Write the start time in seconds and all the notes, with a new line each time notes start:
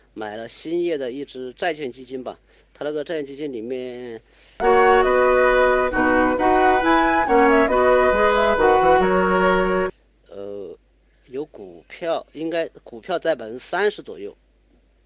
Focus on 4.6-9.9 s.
4.60 A#3 F#4 C#5 F#5
5.02 B3 B4 D#5
5.90 B2 D#4 F#4 B4
6.38 D#4 F#4 B4 F#5
6.80 E4 G#5
7.26 A#3 C#4 C#5 F#5
7.49 E5
7.67 B3 F#4 B4 D#5
8.12 G#3 G#4
8.34 E5
8.56 D#3 F#4 F#5
8.81 E3
8.99 F#3 A#4 C#5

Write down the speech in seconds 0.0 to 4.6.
买了兴业的一只债券基金吧。它那个债券基金里面，